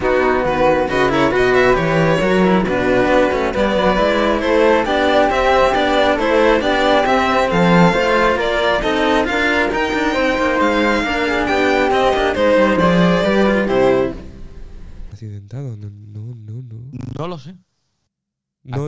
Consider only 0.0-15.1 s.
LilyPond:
<<
  \new Staff \with { instrumentName = "violin" } { \time 4/4 \tempo 4 = 136 fis'4 b'4 dis''8 cis''8 dis''8 e''8 | cis''2 b'2 | d''2 c''4 d''4 | e''4 d''4 c''4 d''4 |
e''4 f''2 d''4 | dis''4 f''4 g''2 | f''2 g''4 dis''4 | c''4 d''2 c''4 | }
  \new Staff \with { instrumentName = "flute" } { \time 4/4 dis'4 fis'4 b'8 ais'8 b'4~ | b'4 ais'4 fis'2 | b'2 a'4 g'4~ | g'2 a'4 g'4~ |
g'4 a'4 c''4 ais'4 | a'4 ais'2 c''4~ | c''4 ais'8 gis'8 g'2 | c''2 b'4 g'4 | }
  \new Staff \with { instrumentName = "cello" } { \time 4/4 b2 fis'8 e'8 fis'4 | g'4 fis'8 e'8 d'4. cis'8 | b4 e'2 d'4 | c'4 d'4 e'4 d'4 |
c'2 f'2 | dis'4 f'4 dis'2~ | dis'4 d'2 c'8 d'8 | dis'4 gis'4 g'8 f'8 e'4 | }
  \new Staff \with { instrumentName = "cello" } { \time 4/4 b4 dis4 cis4 b,4 | e4 fis4 b,4 b8 a8 | g8 fis8 gis4 a4 b4 | c'4 b4 a4 b4 |
c'4 f4 a4 ais4 | c'4 d'4 dis'8 d'8 c'8 ais8 | gis4 ais4 b4 c'8 ais8 | gis8 g8 f4 g4 c4 | }
>>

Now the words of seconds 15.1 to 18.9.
accidentado. No, no, no. No, No lo sé. No,